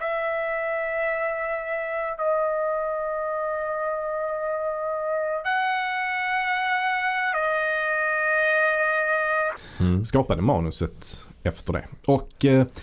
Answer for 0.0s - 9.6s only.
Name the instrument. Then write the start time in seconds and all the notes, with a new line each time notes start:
trumpet
0.00 E5
2.17 D#5
5.44 F#5
7.33 D#5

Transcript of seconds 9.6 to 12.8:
Mm. skapade manuset efter det. Och eh,